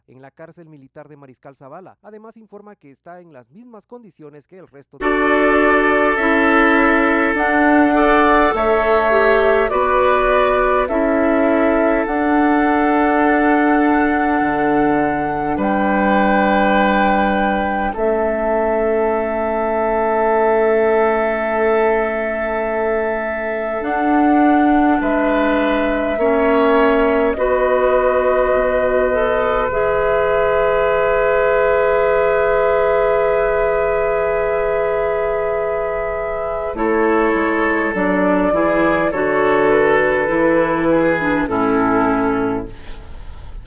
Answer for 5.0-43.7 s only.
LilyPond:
<<
  \new Staff \with { instrumentName = "flute" } { \time 4/4 \tempo 4 = 51 d''4 e''4 fis''4 e''4 | d''4 e''4 fis''2~ | fis''4 g''2 e''4~ | e''1 |
fis''4 e''2 dis''4~ | dis''4 e''2.~ | e''2. cis''4 | d''4 cis''8 b'4. a'4 | }
  \new Staff \with { instrumentName = "oboe" } { \time 4/4 a'2~ a'8 d''8 cis''4 | b'4 a'2.~ | a'4 b'2 a'4~ | a'1~ |
a'4 b'4 cis''4 b'4~ | b'1~ | b'2. a'4~ | a'8 gis'8 a'4. gis'8 e'4 | }
  \new Staff \with { instrumentName = "clarinet" } { \time 4/4 fis'4 e'4 d'8 a'4 g'8 | fis'4 e'4 d'2~ | d'2. cis'4~ | cis'1 |
d'2 cis'4 fis'4~ | fis'8 a'8 gis'2.~ | gis'2. e'4 | d'8 e'8 fis'4 e'8. d'16 cis'4 | }
  \new Staff \with { instrumentName = "bassoon" } { \time 4/4 d'4 cis'4 d'4 a4 | b4 cis'4 d'2 | d4 g2 a4~ | a1 |
d'4 gis4 ais4 b4 | b,4 e2.~ | e2. a8 gis8 | fis8 e8 d4 e4 a,4 | }
>>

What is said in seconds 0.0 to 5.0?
en la cárcel militar de Mariscal Zavala. Además informa que está en las mismas condiciones que el resto